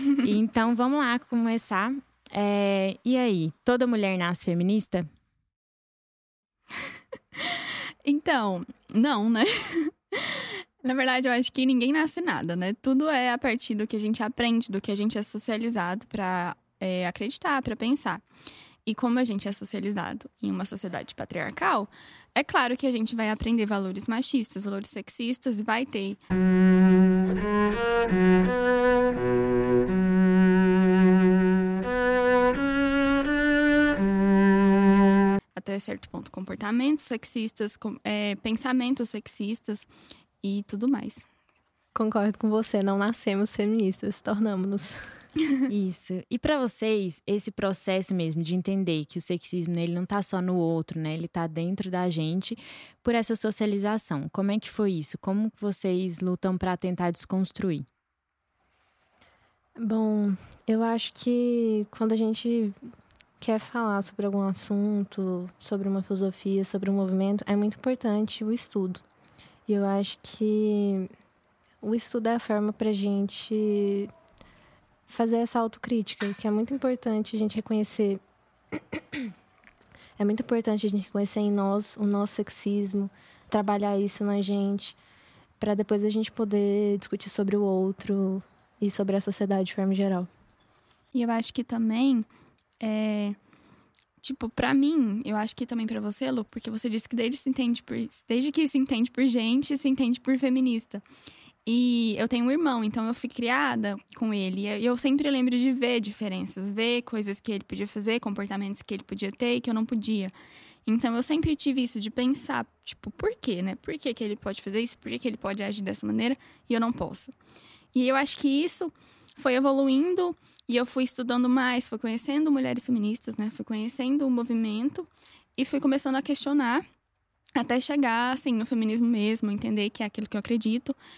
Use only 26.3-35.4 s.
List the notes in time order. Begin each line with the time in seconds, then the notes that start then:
26.30 F#3
27.40 G#3
27.73 A#3
28.10 F#3
28.45 B3
29.16 B2
29.86 F#3
31.83 B3
32.55 C#4
33.24 D4
33.97 G3